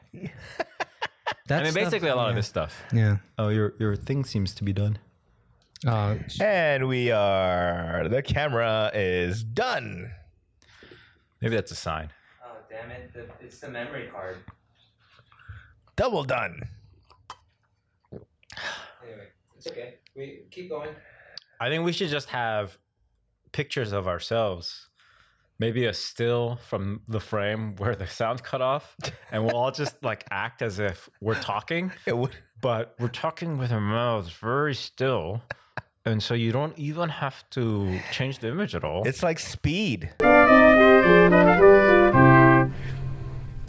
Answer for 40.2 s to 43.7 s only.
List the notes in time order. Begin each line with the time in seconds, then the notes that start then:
40.20 B3 D4 D5 F5
40.46 C4 D#4 D#5
40.75 G4 C5
41.01 F3 G#4 D5
41.28 D4 B4 D#5
41.44 A4 F5
41.56 G3 G4 B4 D5
41.87 F4
42.12 C3 E4 G4 C5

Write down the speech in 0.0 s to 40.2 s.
that's I mean, stuff- basically a lot of this stuff. Yeah. Oh, your your thing seems to be done. Uh, and we are the camera is done. Maybe that's a sign. Damn it! it's the memory card. Double done. Anyway, it's okay. We keep going. I think we should just have pictures of ourselves. Maybe a still from the frame where the sound cut off, and we'll all just like act as if we're talking, It would but we're talking with our mouths very still. And so you don't even have to change the image at all. it's like speed.